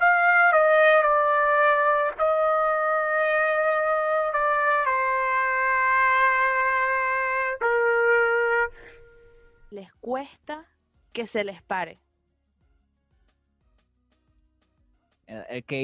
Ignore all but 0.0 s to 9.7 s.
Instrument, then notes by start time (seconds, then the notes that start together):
trumpet
0.00 F5
0.52 D#5
1.02 D5
2.18 D#5
4.32 D5
4.85 C5
7.61 A#4